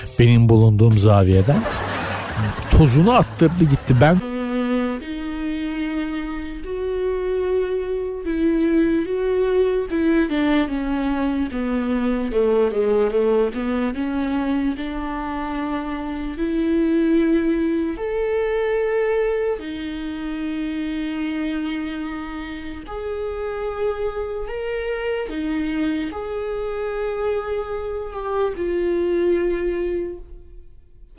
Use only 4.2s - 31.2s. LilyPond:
\new Staff \with { instrumentName = "viola" } { \time 4/4 \tempo 4 = 74 b4 dis'2 fis'4~ | fis'4 e'4 fis'4 e'8 d'8 | cis'4 b4 a8 gis8 a8 b8 | cis'4 d'2 e'4~ |
e'4 a'2 dis'4~ | dis'2. gis'4~ | gis'4 ais'4 dis'4 gis'4~ | gis'4. g'8 f'2 | }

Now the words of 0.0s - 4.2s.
benim bulunduğum zaviyeden tozunu attırdı gitti. Ben